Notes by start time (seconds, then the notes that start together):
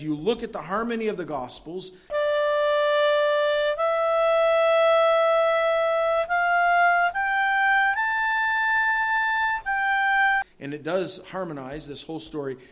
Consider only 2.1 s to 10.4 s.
2.10 D5
3.76 E5
6.27 F5
7.13 G5
7.94 A5
9.65 G5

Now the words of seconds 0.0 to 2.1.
you look at the harmony of the Gospels,